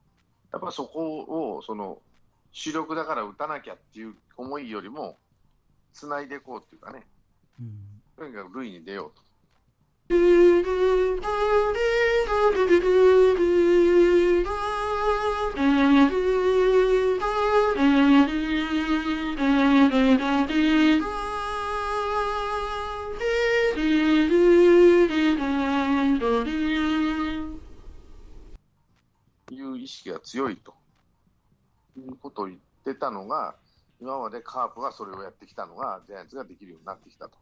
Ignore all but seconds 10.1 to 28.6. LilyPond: \new Staff \with { instrumentName = "viola" } { \time 4/4 \tempo 4 = 110 f'4 fis'4 gis'4 ais'4 | gis'8 fis'16 f'16 fis'4 f'2 | gis'2 cis'4 fis'4~ | fis'4 gis'4 cis'4 dis'4~ |
dis'4 cis'4 c'8 cis'8 dis'4 | gis'1 | ais'4 dis'4 f'4. dis'8 | cis'4. ais8 dis'2 | }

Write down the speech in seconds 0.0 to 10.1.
やっぱそこをその主力だから打たなきゃっていう思いよりも、つないでいこうっていうかね、うん。とにかく塁に出よう